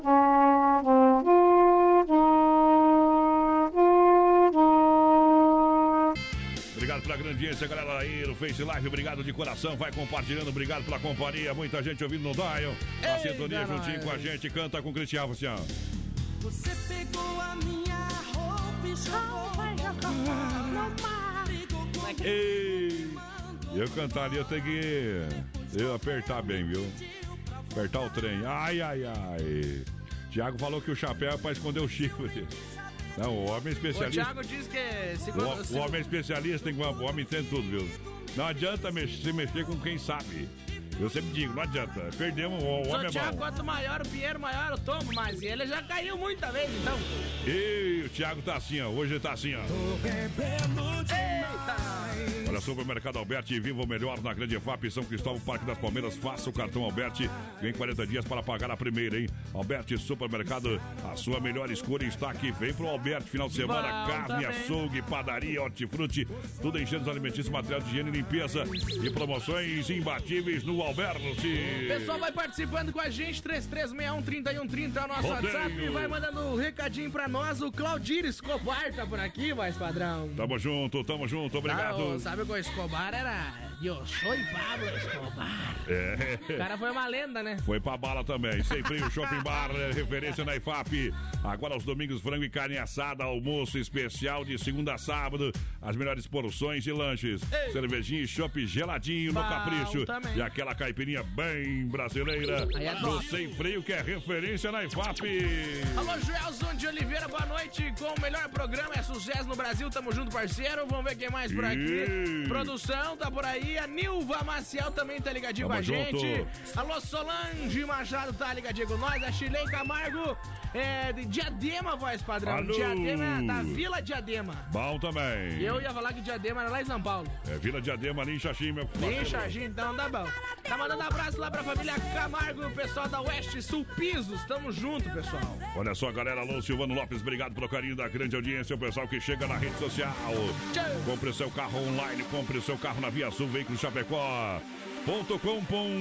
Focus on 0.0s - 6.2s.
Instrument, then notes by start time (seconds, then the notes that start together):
saxophone
0.00 C#4
0.81 C4
1.22 F4
2.05 D#4
3.71 F4
4.50 D#4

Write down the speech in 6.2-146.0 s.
Obrigado pela grande audiência, galera aí no Face Live. Obrigado de coração. Vai compartilhando. Obrigado pela companhia. Muita gente ouvindo no Dial. A sintonia juntinho nós. com a gente. Canta com o Cristiano. Você pegou Ei, eu cantaria, eu tenho que eu apertar bem, viu? Apertar o trem. Ai, ai, ai. Tiago falou que o chapéu é pra esconder o chifre. Não, o homem é O especialista. Thiago diz que O, segundo, o segundo- homem é especialista, o homem entende tudo, viu? Não adianta mexer, se mexer com quem sabe. Eu sempre digo, não adianta. Perdemos, o, homem é Thiago, bom. quanto maior o Pinheiro, maior o tombo, mas ele já caiu muita vez, então. E o Thiago tá assim, ó. Hoje ele tá assim, ó. Eita! Olha, Supermercado Alberti, viva o melhor na Grande FAP, São Cristóvão, Parque das Palmeiras. Faça o cartão Alberti. Vem 40 dias para pagar a primeira, hein? Alberti Supermercado, a sua melhor escolha está aqui. Vem pro Alberti, final de semana. Bom carne, também. açougue, padaria, hortifruti, tudo em gêneros alimentícios, material de higiene e limpeza. E promoções imbatíveis no Alberti. Pessoal vai participando com a gente, 3361-3130 é o nosso Rodeio. WhatsApp. Vai mandando um recadinho pra nós. O Claudir Escobar tá por aqui, voz padrão. Tamo junto, tamo junto, obrigado. Ah, o- sabe que o Escobar era. Eu sou Pablo Escobar. É. O cara foi uma lenda, né? Foi pra bala também. Sem frio, Shopping Bar, referência na IFAP. Agora aos domingos, frango e carne assada, almoço especial de segunda a sábado. As melhores porções e lanches. Cervejinha e chopp geladinho no Capricho. também. E aquela caipirinha bem brasileira. É top. Sem Freio, que é referência na IFAP. Alô, Joelson de Oliveira, boa noite. Com o melhor programa, é sucesso no Brasil. Tamo junto, parceiro. Vamos ver quem mais por aqui. Ih. Produção tá por aí. A Nilva Maciel também tá ligadinho Tamo com a gente. junto. Alô, Solange Machado tá ligadinho com nós. A Chilene Camargo é de Diadema, voz padrão. Alô. Diadema da Vila Diadema. Bom também. E eu ia falar que Diadema era lá em São Paulo. É Vila Diadema, ali em Xaxim, meu Bem charginho, então tá bom. Tá mandando abraço lá pra família Camargo e o pessoal da Oeste Sul Pisos. Tamo junto, pessoal. Olha só, galera. Alô, Silvano Lopes, obrigado pelo carinho da grande audiência. O pessoal que chega na rede social. Compre seu carro online, compre seu carro na Via Sul, Veículo Chapecó.